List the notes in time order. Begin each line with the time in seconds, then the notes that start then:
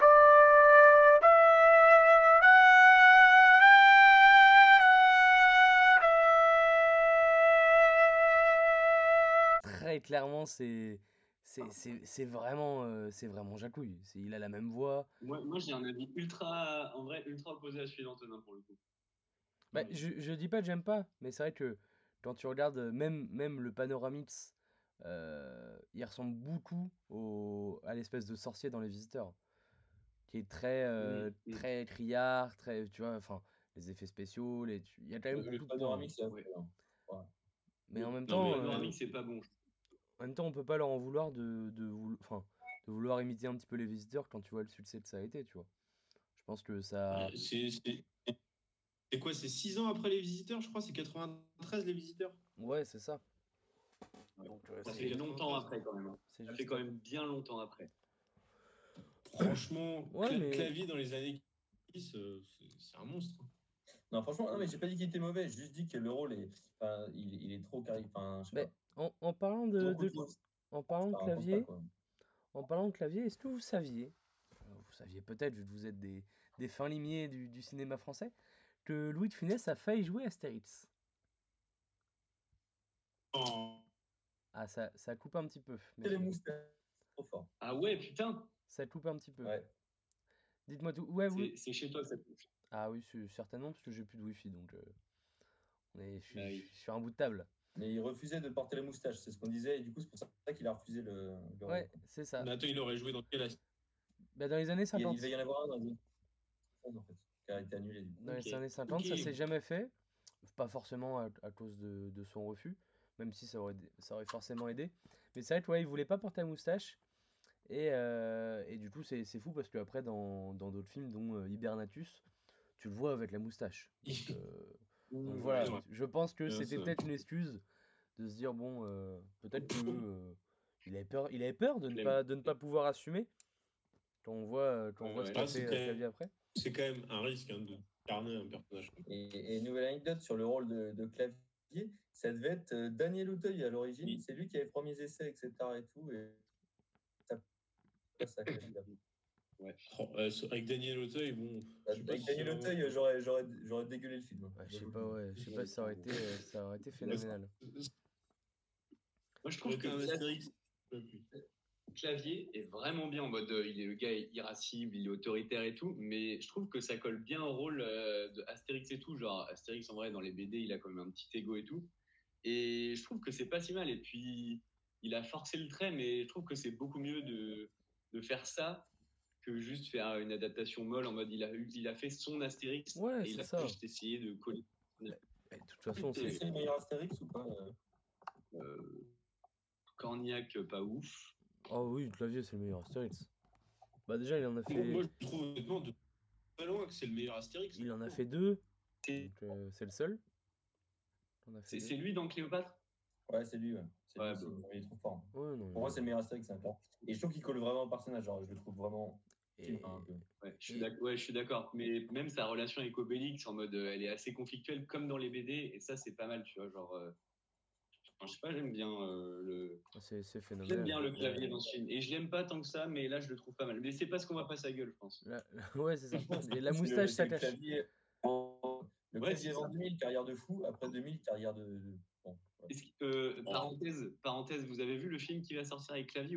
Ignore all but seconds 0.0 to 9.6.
0.00 D5
1.22 E5
2.41 F#5
3.60 G5
4.79 F#5
6.01 E5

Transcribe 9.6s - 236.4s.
Très clairement, c'est c'est c'est- c'est vraiment euh, c'est vraiment Jacouille. C'est- Il a la même voix. moi, moi j'ai un avis ultra, en vrai, ultra opposé à celui d'Antonin pour le coup. Bah, je, je dis pas que j'aime pas, mais c'est vrai que quand tu regardes euh, même, même le Panoramix, euh, il ressemble beaucoup au, à l'espèce de sorcier dans Les Visiteurs, qui est très, euh, Mhm, mhm. très criard, très, tu vois, enfin, les effets spéciaux, les, il y a quand même Le, le beaucoup de points. panoramique, c'est Ouais. hein. Mais en même Non, temps, mais euh, Panoramique, c'est pas bon. En même temps, on peut pas leur en vouloir de, vouloir imiter un petit peu Les Visiteurs quand tu vois le succès que ça a été, tu vois. Je pense que ça... Euh, C'est quoi C'est 6 ans après les visiteurs, je crois C'est 93 les visiteurs Ouais, c'est ça. Ouais. Donc, euh, Ça c'est- fait longtemps après quand même. hein. c'est Ça juste fait quand même bien longtemps après. Franchement, Ouais, Cla- mais- Clavier dans les années 10, euh, c'est un monstre. Non, franchement, non, mais j'ai pas dit qu'il était mauvais, j'ai juste dit que le rôle est. Enfin, il, il est trop carré. Enfin, je sais Mais pas. En, en parlant de, Beaucoup de- de choses, en parlant de ça rapporte pas, clavier, en parlant de clavier, est-ce que vous saviez, euh, vous saviez peut-être, vu que vous êtes des, des fins limiers du, du cinéma français, que Louis de Funès a failli jouer Astérix? Oh. Ah, ça, ça coupe un petit peu. C'est les moustaches, trop fort. Ah ouais, putain, Ça coupe un petit peu. Ouais. Dites-moi tout. Ouais, vous... c'est chez toi que ça touche. Ah oui, c'est- certainement, parce que j'ai plus de Wi-Fi, donc euh, on est, je, suis, Bah oui. je suis sur un bout de table. Mais il refusait de porter les moustaches, c'est ce qu'on disait, et du coup, c'est pour ça qu'il a refusé le, le Ouais, c'est ça. Mais attends, il aurait joué dans quel Bah, dans les années Il, 50. il va y en avoir un dans les en fait, qui a été annulé. Du coup. Dans les années 50, ça Ok. s'est jamais fait. Pas forcément à, à cause de, de son refus, même si ça aurait, ça aurait forcément aidé. Mais c'est vrai que ouais, il voulait pas porter la moustache. Et, euh, et du coup, c'est c'est fou parce qu'après, dans dans d'autres films, dont euh, Hibernatus, tu le vois avec la moustache. Donc, euh, donc voilà, ouais. je pense que c'était peut-être une excuse de se dire bon, euh, peut-être que euh, il avait peur, il avait peur de ne pas de ne pas pouvoir assumer. Quand on voit quand on Ouais, voit ouais. ce Ah, après. C'est quand même un risque hein, de carner un personnage. Et, et nouvelle anecdote sur le rôle de, de clavier, ça devait être Daniel Auteuil à l'origine. Oui. C'est lui qui avait les premiers essais, etc. et tout. Et ça Oh, euh, avec Daniel Auteuil, bon. Avec si Daniel Auteuil, j'aurais, j'aurais, j'aurais dégueulé le film. Ouais, je sais pas, ouais, je sais pas si ça aurait été, euh, ça aurait été phénoménal. Moi, je trouve que. Clavier est vraiment bien en mode, euh, il est le gars est irascible, il est autoritaire et tout, mais je trouve que ça colle bien au rôle euh, de Astérix et tout. Genre, Astérix, en vrai, dans les BD, il a quand même un petit ego et tout. Et je trouve que c'est pas si mal. Et puis, il a forcé le trait, mais je trouve que c'est beaucoup mieux de, de faire ça que juste faire une adaptation molle en mode, il a, eu- il a fait son Astérix Ouais, et il a ça. juste essayé de coller. De toute façon, C'est, le meilleur Astérix ou pas euh Euh, Cornillac, pas ouf. Oh oui, le clavier, c'est le meilleur Astérix. Bah déjà, il en a fait, moi, je trouve honnêtement de loin que c'est le meilleur Astérix. il en a fait deux, C'est euh, c'est le seul. C'est- lui dans Cléopâtre? Ouais, c'est lui. Ouais. Lui, il est trop fort. Ouais, non, Pour moi, c'est le meilleur Astérix, c'est. Et je trouve qu'il colle vraiment au personnage. Genre, je le trouve vraiment. Et... Ouais, je suis Et- d'ac- ouais, je suis d'accord. Mais même sa relation avec Obélix, en mode, euh, elle est assez conflictuelle comme dans les BD, et ça, c'est pas mal, tu vois. Genre, euh, enfin, je sais pas, j'aime bien euh, le, c'est c'est phénoménal. j'aime bien le clavier dans ce film. Et je l'aime pas tant que ça, mais là, je le trouve pas mal. Mais c'est parce qu'on va pas sa gueule, je pense. La- Ouais, c'est ça. Et la moustache, c'est le en- Le Ouais, clavier ça. 2000, carrière de fou. Après 2000, carrière de. Bon, ouais. Est-ce que- euh, parenthèse, parenthèse, vous avez vu le film qui va sortir avec clavier